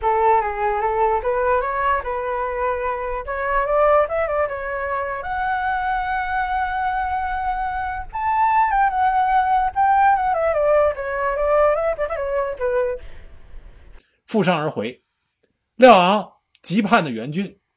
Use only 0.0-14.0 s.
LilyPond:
\new Staff \with { instrumentName = "flute" } { \time 4/4 \tempo 4 = 148 a'4 gis'4 a'4 b'4 | cis''4 b'2. | cis''4 d''4 e''8 d''8 cis''4~ | cis''4 fis''2.~ |
fis''1 | a''4. g''8 fis''2 | g''4 fis''8 e''8 d''4 cis''4 | d''4 e''8 d''16 e''16 cis''4 b'4 | }